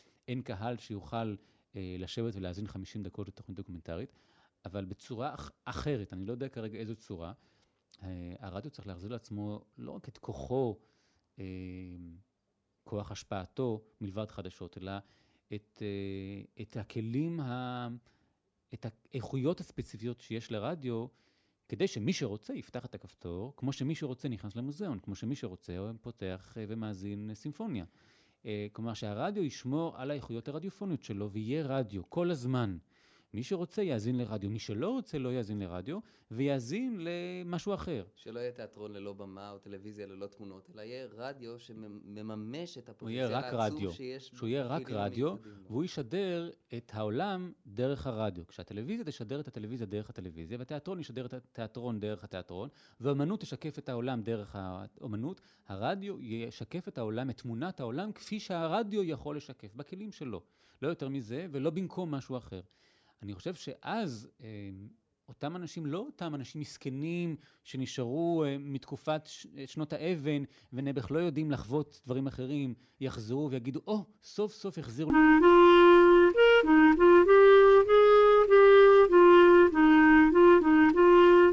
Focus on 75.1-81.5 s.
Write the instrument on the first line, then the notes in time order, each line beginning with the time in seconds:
clarinet
75.10 D#4
75.40 F4
76.34 A#4
76.63 D#4
76.96 F4
77.25 G4
77.85 G#4
78.47 G4
79.09 F4
79.71 D#4
80.31 F4
80.60 D#4
80.93 F4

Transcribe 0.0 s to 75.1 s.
אין קהל שיוכל אה, לשבת ולהאזין 50 דקות לתוכנית דוקומנטרית, אבל בצורה אח, אחרת, אני לא יודע כרגע איזו צורה, אה, הרדיו צריך להחזיר לעצמו לא רק את כוחו, אה, כוח השפעתו מלבד חדשות, אלא את, אה, את הכלים, ה, את האיכויות הספציפיות שיש לרדיו, כדי שמי שרוצה יפתח את הכפתור, כמו שמי שרוצה נכנס למוזיאון, כמו שמי שרוצה פותח ומאזין סימפוניה. כלומר שהרדיו ישמור על האיכויות הרדיופוניות שלו ויהיה רדיו כל הזמן. מי שרוצה יאזין לרדיו, מי שלא רוצה לא יאזין לרדיו, ויאזין למשהו אחר. שלא יהיה תיאטרון ללא במה או טלוויזיה ללא תמונות, אלא יהיה רדיו שמממש את הפוטנציאל העצום שיש. שהוא יהיה רק רדיו, והוא ישדר את העולם דרך הרדיו. כשהטלוויזיה תשדר את הטלוויזיה דרך הטלוויזיה, והתיאטרון ישדר את התיאטרון דרך התיאטרון, והאמנות תשקף את העולם דרך האמנות, הרדיו ישקף את העולם, את תמונת העולם, כפי שהרדיו יכול לשקף, בכלים שלו. לא יותר מזה, ולא במקום משהו אחר. אני חושב שאז אה, אותם אנשים, לא אותם אנשים מסכנים שנשארו אה, מתקופת שנות האבן ונעבך לא יודעים לחוות דברים אחרים, יחזרו ויגידו, או, oh, סוף סוף החזירו